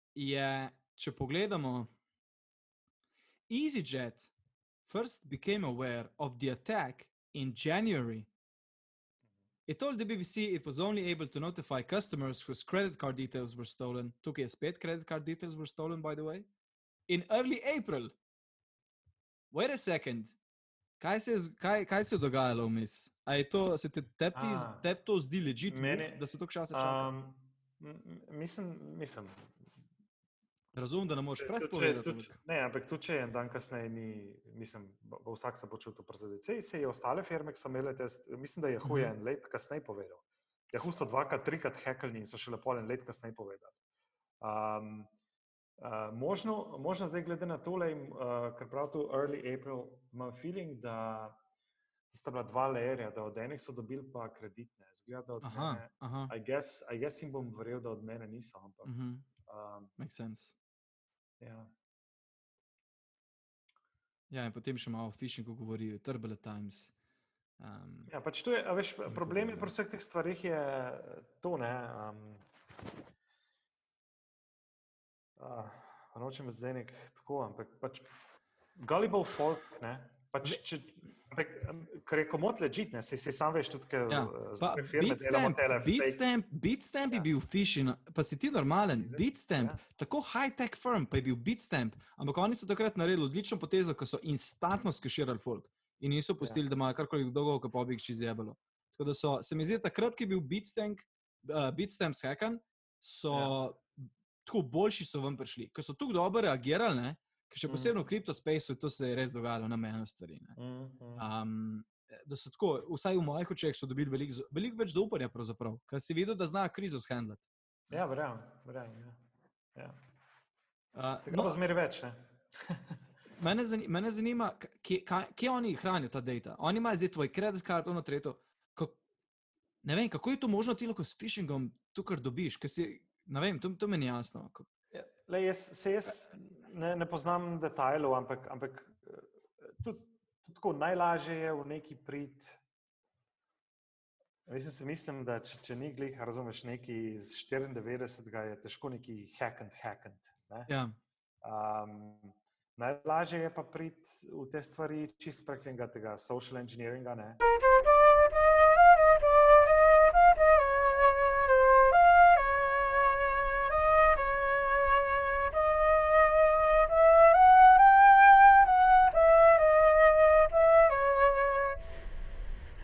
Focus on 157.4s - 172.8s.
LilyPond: \new Staff \with { instrumentName = "flute" } { \time 4/4 \tempo 4 = 133 ais'8 c''8 d''4 dis''4 f''8 dis''8 | d''4 dis''4 f''8 dis''8 cis''4~ | cis''4 c''4 f''4 cis''4~ | cis''2 dis''4 cis''4~ |
cis''2 dis''2~ | dis''4 e''4 fis''4 g''4~ | g''4 fis''4 e''4 dis''4~ | dis''4 e''4 cis''2 | }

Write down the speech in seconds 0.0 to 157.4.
je, če pogledamo, EasyJet first became aware of the attack in January. It told the BBC it was only able to notify customers whose credit card details were stolen. Tukaj je spet credit card details were stolen, by the way. In early April. Wait a second. Kaj se, je kaj, kaj se je dogajalo vmes? Je to, se te tebi A. tep to zdi legit, Meni- move, da se to časa čaka? Um, mislim, mislim, Razumem, da ne moreš če- povedati. Ne, ampak tudi če en dan kasneje ni, mislim, bo, vsak se počutil prizadet. Sej se je ostale firme, ki so imele te, st- mislim, da je huje Mhm. en let kasneje povedal. Jahu so dvakrat, trikrat hekalni in so šele pol en let kasneje povedali. Um, uh, možno, možno zdaj glede na tole, uh, ker prav tu early April, imam feeling, da sta bila dva lerja, da od enih so dobili pa kreditne. Zgleda, da od Aha, mene, aha. I guess, I guess jim bom verjel, da od mene niso, ampak Mhm, um, makes sense. ja. Ja, in potem še malo o phishingu govorijo, turbulent times. Um, Ja, pač to je, veš, problem je bolje. pri vseh teh stvarih je to, ne. Um, uh, nočem zdaj nek tako, ampak pač gullible folk, ne. Pač, če, ampak, ker je komod ležit, ne, se, se sam veš tudi, ker Ja, uh, pa z firme delamo Beatstamp, tele fake- Beatstamp, Beatstamp je Ja. bil phishing, pa si ti normalen, Zdaj, Beatstamp, ja. tako high-tech firm, pa je bil Beatstamp, ampak oni so takrat naredili odlično potezo, ko so instantno skeširali folk in niso pustili, da imajo karkoli dolgo, ko pa bi jih čez jebalo. Tako da so, se mi zdi, takrat, ko je bil Beatstamp, uh, Beatstamp skekan, so Ja. Tako boljši so ven prišli, ker so tako dobro reagirali, ne, ker še Mm. posebej v kriptospaceu, to se je res dogajalo na mejno stvari. Ne. Mm, mm. Um, da so tako, vsaj v mojih očeh, so dobili veliko velik več zaupanja, ker si videl, da znajo krizo shendlati. Ja, verjamem, verjamem. Ja. Ja. Uh, Tako no, zmeri več, ne. mene, zanima, mene zanima, kje, kje oni hranijo ta data. Oni imajo zdaj tvoj kredit kart, ono tretjo. Kako, ne vem, kako je to možno ti lahko s phishingom to, kar dobiš, ker si, ne vem, to, to meni ni jasno. Ja, lej, jaz, se jaz ne, ne poznam detajlov, ampak, ampak eh, tudi, tudi tako najlažje je v neki prid. Mislim, si mislim, da če, če ni glih, razumeš, neki iz 94, je težko neki hackant, hackant. Ne? Ja, Um, najlažje je pa priti v te stvari čist prek enega tega social engineeringa, ne?